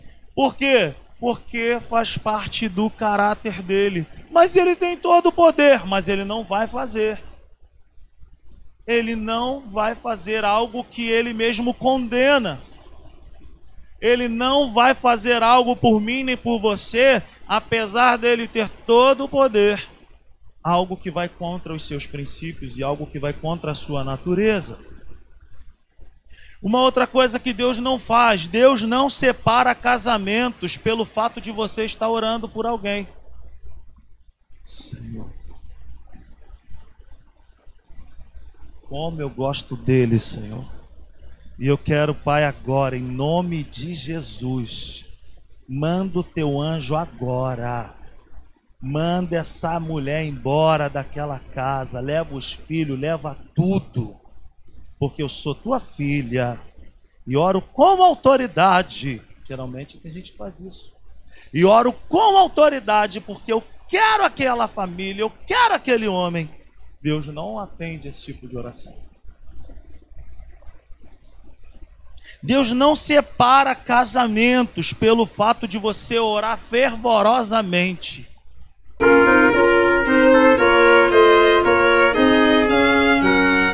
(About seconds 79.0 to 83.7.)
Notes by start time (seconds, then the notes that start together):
79.00 A#3 C#4 F4 A#4
79.25 C4 D#4
79.52 C#4 F4 A#4
80.04 C4 D#4 C5
80.33 A4
80.56 A#3 F4 A#4 C#5
81.10 A3 C5 D#5
81.64 A#3 A#4 C#5
82.12 C4 D#4 G#4 D#5
82.67 C#4 F5
83.21 F#3 A#4 F#5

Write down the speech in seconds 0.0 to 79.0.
Por quê? Porque faz parte do caráter dele. Mas ele tem todo o poder, mas ele não vai fazer. Ele não vai fazer algo que ele mesmo condena. Ele não vai fazer algo por mim nem por você, apesar dele ter todo o poder algo que vai contra os seus princípios e algo que vai contra a sua natureza. Uma outra coisa que Deus não faz, Deus não separa casamentos pelo fato de você estar orando por alguém. Senhor. Como eu gosto dele, Senhor. E eu quero, Pai, agora, em nome de Jesus, manda o teu anjo agora Manda essa mulher embora daquela casa, leva os filhos, leva tudo, porque eu sou tua filha e oro com autoridade. Geralmente tem gente que faz isso. E oro com autoridade porque eu quero aquela família, eu quero aquele homem. Deus não atende esse tipo de oração. Deus não separa casamentos pelo fato de você orar fervorosamente.